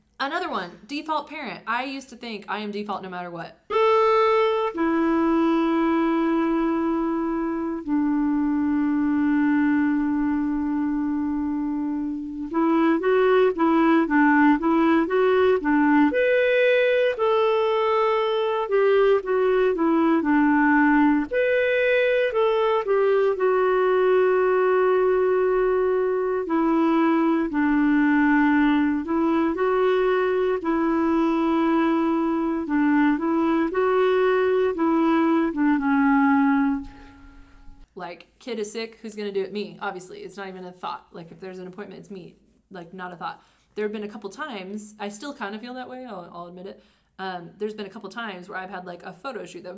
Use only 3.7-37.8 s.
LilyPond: \new Staff \with { instrumentName = "clarinet" } { \time 4/4 \tempo 4 = 58 a'4 e'2. | d'1~ | d'8 e'8 fis'8 e'8 d'8 e'8 fis'8 d'8 | b'4 a'4. g'8 fis'8 e'8 |
d'4 b'4 a'8 g'8 fis'4~ | fis'2 e'4 d'4~ | d'8 e'8 fis'4 e'2 | d'8 e'8 fis'4 e'8. d'16 cis'4 | }